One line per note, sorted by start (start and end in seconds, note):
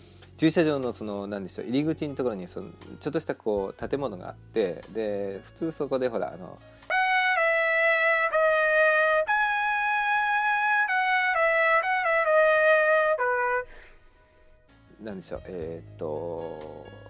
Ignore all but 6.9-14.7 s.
6.90 7.36 F#5
7.36 8.29 E5
8.31 9.24 D#5
9.27 10.88 G#5
10.88 11.34 F#5
11.35 11.81 E5
11.82 12.04 F#5
12.04 12.25 E5
12.25 13.18 D#5
13.18 13.64 B4